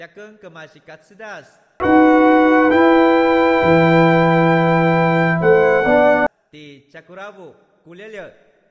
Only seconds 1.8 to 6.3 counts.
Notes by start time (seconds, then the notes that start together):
1.80 D#4 F#4 B4 F#5
2.70 E4 G5
3.62 E3
5.40 A3 C5 F#5
5.84 B3 D4 D5